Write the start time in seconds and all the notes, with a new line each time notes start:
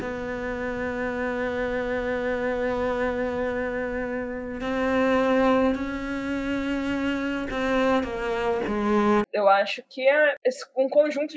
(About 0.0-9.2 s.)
0.00 B3
4.60 C4
5.74 C#4
7.50 C4
8.03 A#3
8.67 G#3